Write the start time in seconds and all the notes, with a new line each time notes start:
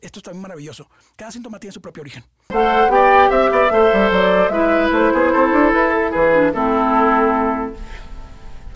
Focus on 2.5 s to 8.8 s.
2.50 A3 A4 C5 F#5
2.88 B3 G4 D5 G5
3.29 C4 E5
3.51 B3 D5
3.70 A3 A4 C5
3.92 G3
4.10 F#3 D5
4.48 G#3 E4 B4 E5
4.91 A3 C5
5.13 B3 G#4
5.32 C4 A4
5.52 D4
5.71 E4 B4
5.93 A4
6.10 E3 G#4 B4
6.32 D4
6.53 A3 C4 E4 A4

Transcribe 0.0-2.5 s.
es también maravilloso, cada síntoma tiene su propio origen.